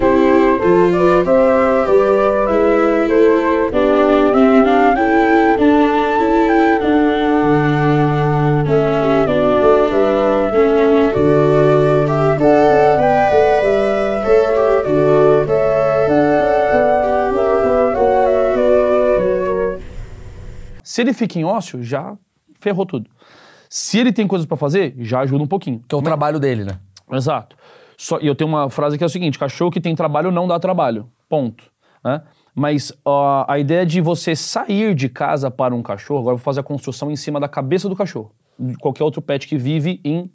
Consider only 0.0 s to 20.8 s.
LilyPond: <<
  \new Staff \with { instrumentName = "flute" } { \time 4/4 \tempo 4 = 97 c''4. d''8 e''4 d''4 | e''4 c''4 d''4 e''8 f''8 | g''4 a''4. g''8 fis''4~ | fis''2 e''4 d''4 |
e''2 d''4. e''8 | fis''4 g''8 fis''8 e''2 | d''4 e''4 fis''2 | e''4 fis''8 e''8 d''4 cis''4 | }
  \new Staff \with { instrumentName = "horn" } { \time 4/4 g'4 a'8 b'8 c''4 b'4~ | b'4 a'4 g'2 | a'1~ | a'2~ a'8 g'8 fis'4 |
b'4 a'2. | d''2. cis''4 | a'4 cis''4 d''2 | ais'8 b'8 cis''4 b'4. ais'8 | }
  \new Staff \with { instrumentName = "viola" } { \time 4/4 e'4 f'4 g'2 | e'2 d'4 c'8 d'8 | e'4 d'4 e'4 d'4~ | d'2 cis'4 d'4~ |
d'4 cis'4 fis'4. g'8 | a'4 b'2 a'8 g'8 | fis'4 a'2~ a'8 g'8~ | g'4 fis'2. | }
  \new Staff \with { instrumentName = "tuba" } { \time 4/4 c'4 f4 c'4 g4 | gis4 a4 b4 c'4 | cis'4 d'4 cis'4 d'4 | d2 a4 b8 a8 |
g4 a4 d2 | d'8 cis'8 b8 a8 g4 a4 | d4 a4 d'8 cis'8 b4 | cis'8 b8 ais4 b4 fis4 | }
>>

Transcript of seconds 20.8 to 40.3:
Se ele fica em ócio, já ferrou tudo. Se ele tem coisas para fazer, já ajuda um pouquinho. Que é o trabalho dele, né? Exato. Só, e eu tenho uma frase que é o seguinte: cachorro que tem trabalho não dá trabalho. Ponto. Né? Mas a ideia de você sair de casa para um cachorro, agora eu vou fazer a construção em cima da cabeça do cachorro, de qualquer outro pet que vive em